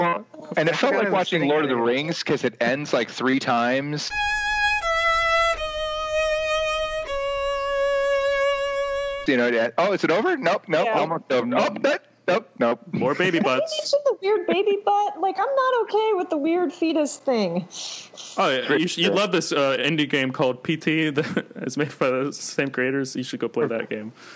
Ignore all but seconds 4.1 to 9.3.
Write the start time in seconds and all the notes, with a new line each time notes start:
4.10 G#5
4.81 E5
5.57 D#5
7.06 C#5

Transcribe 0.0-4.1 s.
Well, and it felt like watching Lord of the. Rings because it ends like three times.